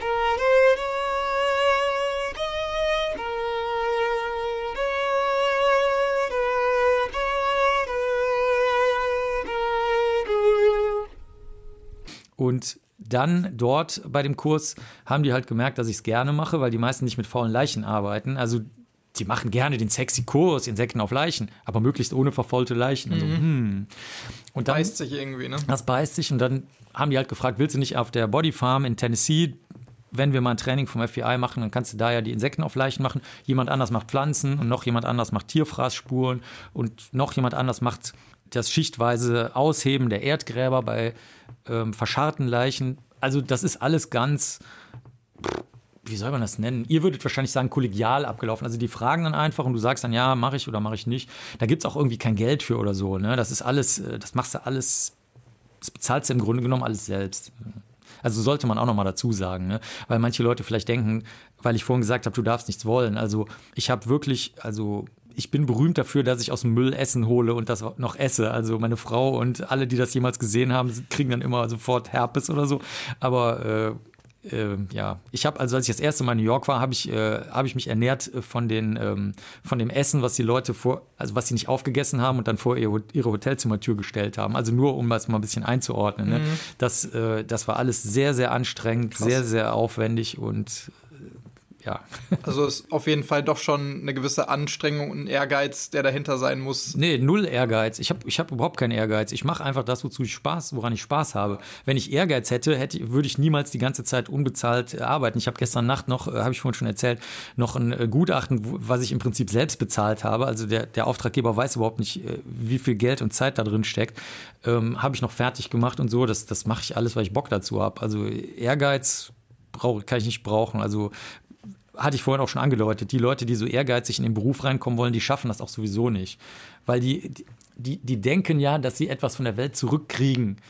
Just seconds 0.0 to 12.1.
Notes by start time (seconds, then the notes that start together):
0.00 A#4
0.37 C5
0.76 C#5
2.36 D#5
3.17 A#4
4.75 C#5
6.30 B4
7.13 C#5
7.86 B4
9.46 A#4
10.26 G#4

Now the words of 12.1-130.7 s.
Und dann dort bei dem Kurs haben die halt gemerkt, dass ich es gerne mache, weil die meisten nicht mit faulen Leichen arbeiten. Also die machen gerne den sexy Kurs, Insekten auf Leichen, aber möglichst ohne verfaulte Leichen. Also, mhm. Also, hm. Und dann, beißt sich irgendwie, ne? Das beißt sich und dann haben die halt gefragt, willst du nicht auf der Body Farm in Tennessee, wenn wir mal ein Training vom FBI machen, dann kannst du da ja die Insekten auf Leichen machen. Jemand anders macht Pflanzen und noch jemand anders macht Tierfraßspuren und noch jemand anders macht das schichtweise Ausheben der Erdgräber bei ähm, verscharrten Leichen. Also das ist alles ganz wie soll man das nennen? Ihr würdet wahrscheinlich sagen, kollegial abgelaufen. Also die fragen dann einfach und du sagst dann, ja, mache ich oder mache ich nicht. Da gibt es auch irgendwie kein Geld für oder so. Ne? Das ist alles, äh, das machst du alles, das bezahlst du im Grunde genommen alles selbst. Also sollte man auch noch mal dazu sagen, ne? weil manche Leute vielleicht denken, weil ich vorhin gesagt habe, du darfst nichts wollen. Also ich habe wirklich, also ich bin berühmt dafür, dass ich aus dem Müll Essen hole und das noch esse. Also meine Frau und alle, die das jemals gesehen haben, kriegen dann immer sofort Herpes oder so. Aber äh, äh, ja, ich habe, also als ich das erste Mal in New York war, habe ich, äh, hab ich mich ernährt äh, von, den, ähm, von dem Essen, was die Leute vor, also was sie nicht aufgegessen haben und dann vor ihre, ihre Hotelzimmertür gestellt haben. Also nur, um das mal ein bisschen einzuordnen. Ne? Mhm. Das, äh, das war alles sehr, sehr anstrengend, Krass. sehr, sehr aufwendig und ja. Also ist auf jeden Fall doch schon eine gewisse Anstrengung und Ehrgeiz, der dahinter sein muss. Nee, null Ehrgeiz. Ich habe ich hab überhaupt keinen Ehrgeiz. Ich mache einfach das, wozu ich Spaß, woran ich Spaß habe. Wenn ich Ehrgeiz hätte, hätte würde ich niemals die ganze Zeit unbezahlt arbeiten. Ich habe gestern Nacht noch, äh, habe ich vorhin schon erzählt, noch ein äh, Gutachten, was ich im Prinzip selbst bezahlt habe. Also der, der Auftraggeber weiß überhaupt nicht, äh, wie viel Geld und Zeit da drin steckt. Ähm, habe ich noch fertig gemacht und so. Das, das mache ich alles, weil ich Bock dazu habe. Also Ehrgeiz brauche, kann ich nicht brauchen. Also hatte ich vorhin auch schon angedeutet, die Leute, die so ehrgeizig in den Beruf reinkommen wollen, die schaffen das auch sowieso nicht. Weil die, die, die denken ja, dass sie etwas von der Welt zurückkriegen.